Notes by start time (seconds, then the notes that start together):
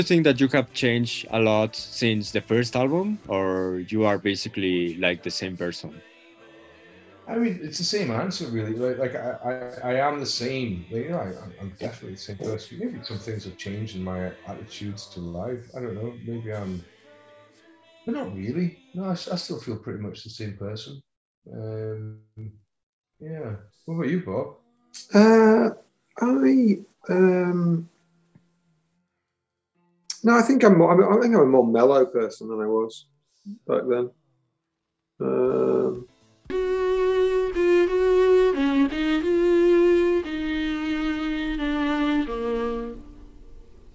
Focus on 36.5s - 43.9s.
36.50 F#4
37.55 F4
37.87 F#4
38.53 C#4
38.91 D#4
39.22 F4
40.24 D#4
41.58 D4
42.27 A#3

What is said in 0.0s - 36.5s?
think that you have changed a lot since the first album, or you are basically like the same person? I mean, it's the same answer, really. Like, like I, I, I am the same. Like, you know, I, I'm definitely the same person. Maybe some things have changed in my attitudes to life. I don't know. Maybe I'm, but not really. No, I, I still feel pretty much the same person. Um, yeah. What about you, Bob? Uh, I um, no, I think I'm more, I think I'm a more mellow person than I was back then. Um,